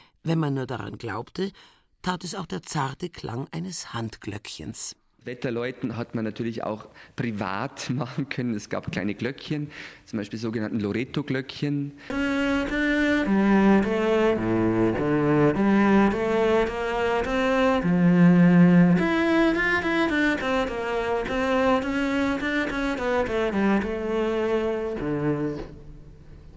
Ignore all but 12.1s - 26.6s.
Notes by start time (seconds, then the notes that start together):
12.10 C#4
12.69 D4
13.26 G3
13.84 A3
14.37 A2
14.98 D3
15.54 G3
16.12 A3
16.67 A#3
17.25 C4
17.82 F3
18.99 E4
19.55 F4
19.82 E4
20.09 D4
20.40 C4
20.67 A#3
21.28 C4
21.82 C#4
22.40 D4
22.70 C#4
22.98 B3
23.27 A3
23.53 G3
23.82 A3
25.00 D3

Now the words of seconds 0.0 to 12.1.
wenn man nur daran glaubte, tat es auch der zarte Klang eines Handglöckchens. Wetterläuten hat man natürlich auch privat machen können. Es gab kleine Glöckchen, zum Beispiel sogenannten Loreto-Glöckchen.